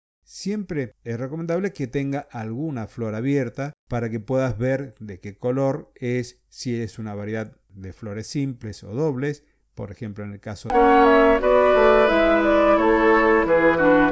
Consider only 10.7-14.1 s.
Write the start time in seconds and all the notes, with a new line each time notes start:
10.70 A#3 C#4 C#5 F#5
11.04 E5
11.38 B3 F#4 B4 D5
11.74 A3
12.07 G#3 E4 E5
12.43 D5
12.77 A3 A4 C#5
13.44 E3 G#4 B4
13.77 D4 F#4